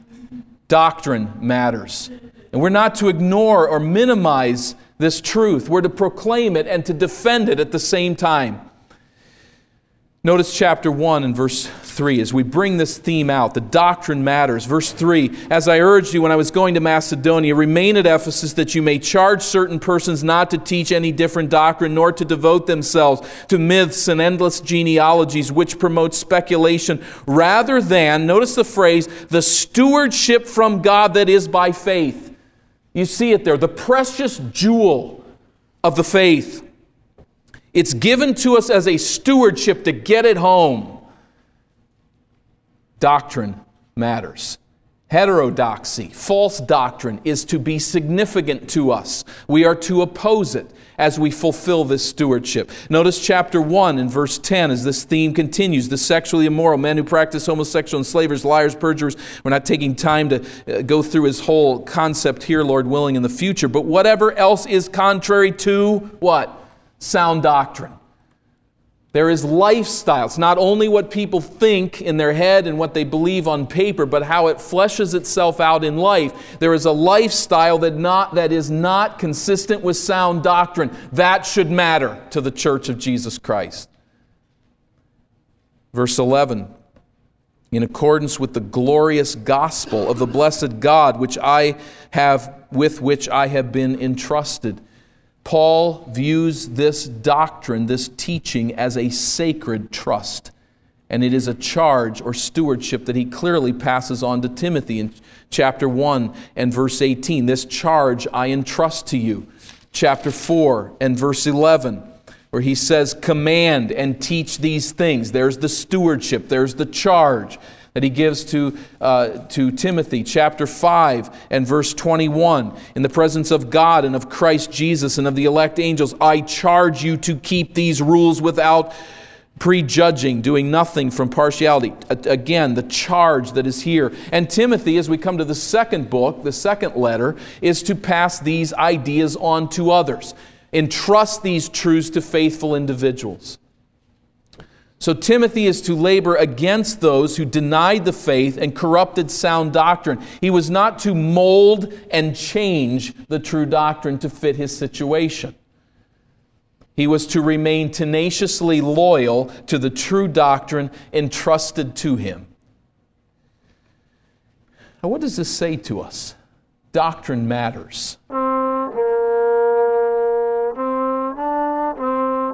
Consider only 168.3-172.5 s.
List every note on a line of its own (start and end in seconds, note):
168.30 168.91 C4
168.94 170.75 A#3
170.75 171.35 C4
171.35 171.96 D4
171.96 172.54 C4